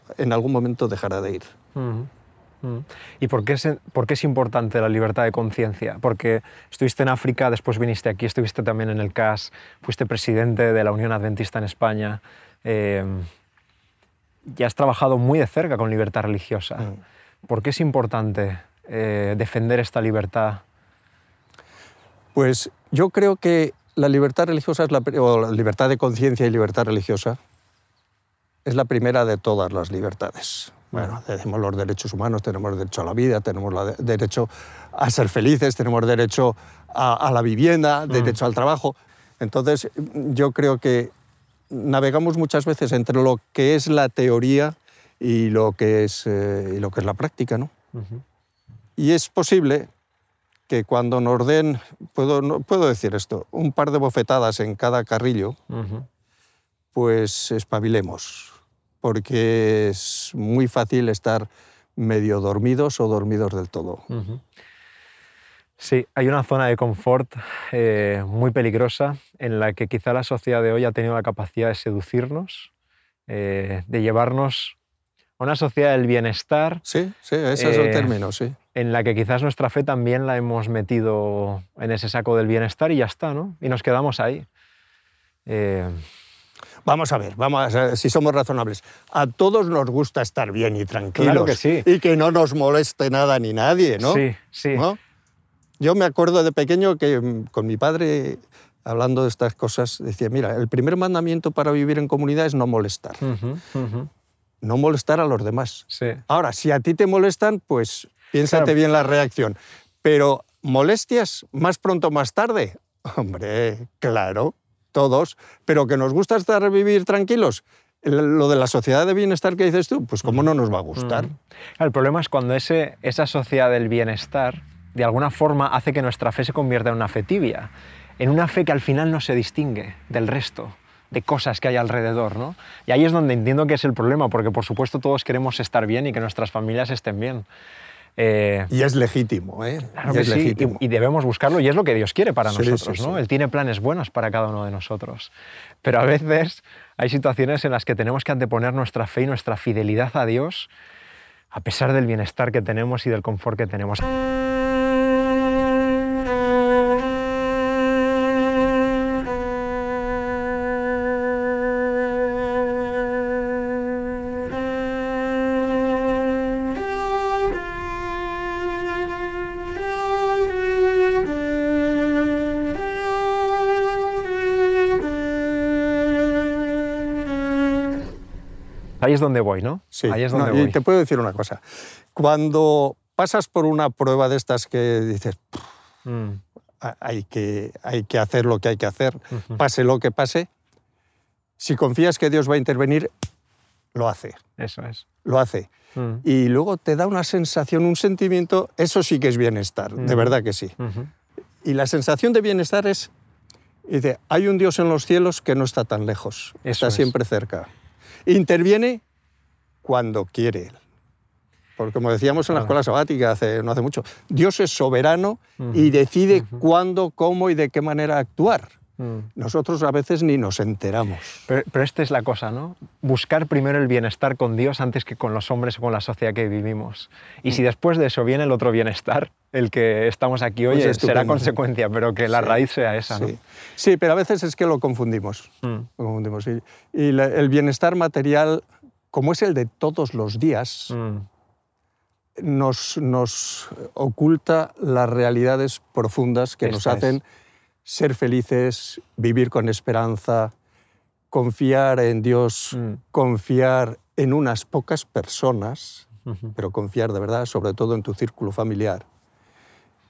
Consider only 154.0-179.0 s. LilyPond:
\new Staff \with { instrumentName = "cello" } { \time 4/4 \tempo 4 = 80 c'2. b4 | c'2. b4~ | b1~ | b2 c'2~ |
c'4 g'4 f'2~ | f'4 g'4 fis'4 d'4~ | d'4 g'2 fis'4 | d'2. cis'4 | }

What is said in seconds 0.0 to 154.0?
en algún momento dejará de ir. ¿Y por qué, es, por qué, es, importante la libertad de conciencia? Porque estuviste en África, después viniste aquí, estuviste también en el CAS, fuiste presidente de la Unión Adventista en España, eh, y has trabajado muy de cerca con libertad religiosa. Mm. ¿Por qué es importante eh, defender esta libertad? Pues yo creo que la libertad religiosa es la, o la libertad de conciencia y libertad religiosa es la primera de todas las libertades. Bueno, tenemos los derechos humanos, tenemos derecho a la vida, tenemos derecho a ser felices, tenemos derecho a, la vivienda, mm. derecho al trabajo. Entonces, yo creo que navegamos muchas veces entre lo que es la teoría y lo que es, eh, lo que es la práctica. ¿no? Y es posible que cuando nos den, puedo, puedo decir esto, un par de bofetadas en cada carrillo, pues espabilemos, porque es muy fácil estar medio dormidos o dormidos del todo. Sí, hay una zona de confort eh, muy peligrosa en la que quizá la sociedad de hoy ha tenido la capacidad de seducirnos, eh, de llevarnos una sociedad del bienestar. Sí, sí, ese es el eh, término, sí. En la que quizás nuestra fe también la hemos metido en ese saco del bienestar y ya está, ¿no? Y nos quedamos ahí. Eh, vamos a ver, vamos a ver si somos razonables. A todos nos gusta estar bien y tranquilos. Claro que sí. Y que no nos moleste nada ni nadie, ¿no? Sí, sí. Yo me acuerdo de pequeño que mm, con mi padre, hablando de estas cosas, decía, mira, el primer mandamiento para vivir en comunidad es no molestar no molestar a los demás. Ahora, si a ti te molestan, pues piénsate bien la reacción. Pero molestias más pronto o más tarde, hombre, claro, todos, pero que nos gusta estar vivir tranquilos. Lo de la sociedad de bienestar que dices tú, pues cómo no nos va a gustar. El problema es cuando ese, esa sociedad del bienestar de alguna forma hace que nuestra fe se convierta en una fe tibia, en una fe que al final no se distingue del resto de cosas que hay alrededor, ¿no? Y ahí es donde entiendo que es el problema, porque por supuesto todos queremos estar bien y que nuestras familias estén bien. Eh, y es legítimo, ¿eh? Claro que sí, y, debemos buscarlo, y es lo que Dios quiere para nosotros, ¿no? Él tiene planes buenos para cada uno de nosotros. Pero a veces hay situaciones en las que tenemos que anteponer nuestra fe y nuestra fidelidad a Dios a pesar del bienestar que tenemos y del confort que tenemos.